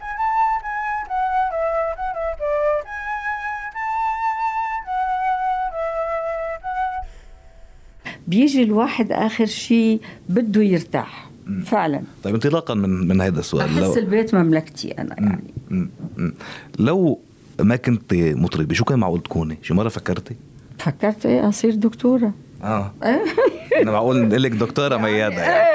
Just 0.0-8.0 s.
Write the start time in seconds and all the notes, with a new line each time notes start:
0.00 G#5
0.17 A5
0.62 G#5
1.07 F#5
1.50 E5
1.95 F#5
2.13 E5
2.39 D5
2.84 G#5
3.73 A5
4.83 F#5
5.71 E5
6.61 F#5